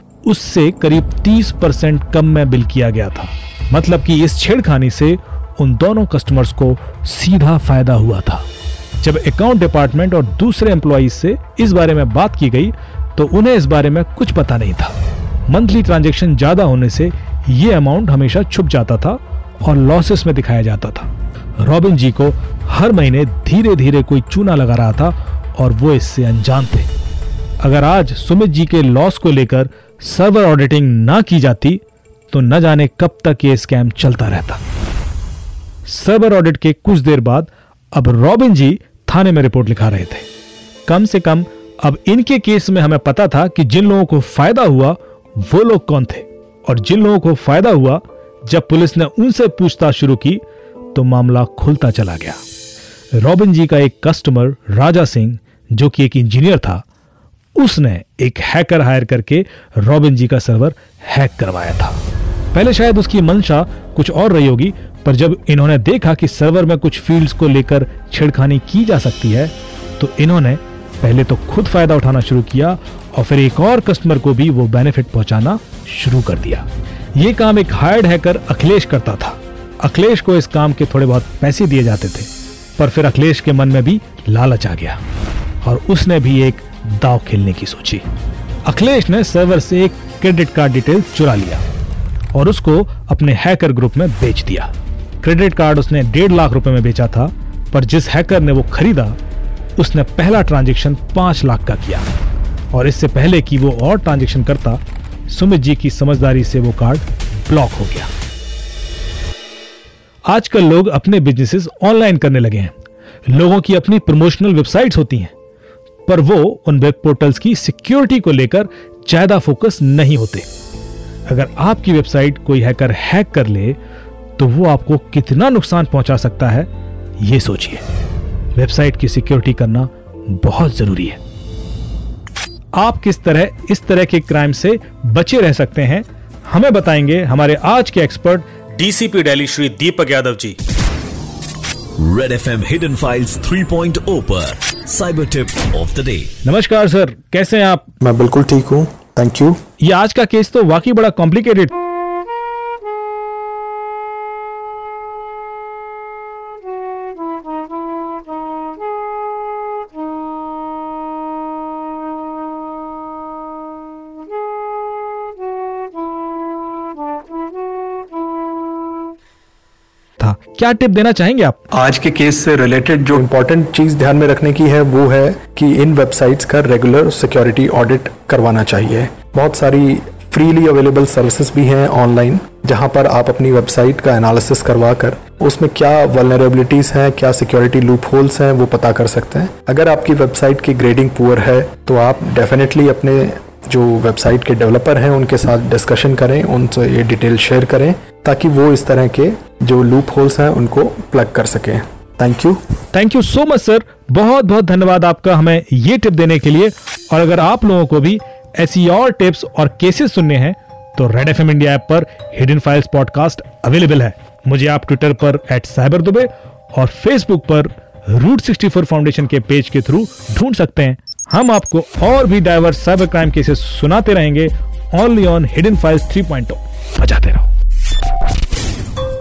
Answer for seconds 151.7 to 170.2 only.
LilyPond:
\new Staff \with { instrumentName = "saxophone" } { \time 4/4 \tempo 4 = 110 f'4 ais'4 gis'2~ | gis'1~ | gis'4 fis'4 e'8 dis'8 e'4 | dis'4 gis'2 dis'4~ |
dis'1~ | dis'2. gis'4~ | gis'4 fis'4 e'2 | d'8 e'8 fis'4 e'2 | }